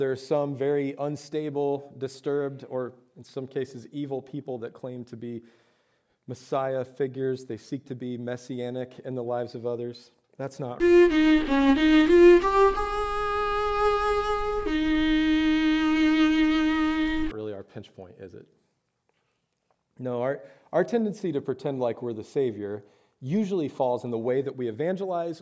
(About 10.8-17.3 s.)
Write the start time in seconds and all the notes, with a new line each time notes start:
10.80 F4
11.10 D#4
11.48 C#4
11.76 D#4
12.07 F4
12.41 G4
12.75 G#4
14.66 D#4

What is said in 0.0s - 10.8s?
there are some very unstable, disturbed, or in some cases evil people that claim to be Messiah figures, they seek to be messianic in the lives of others, that's not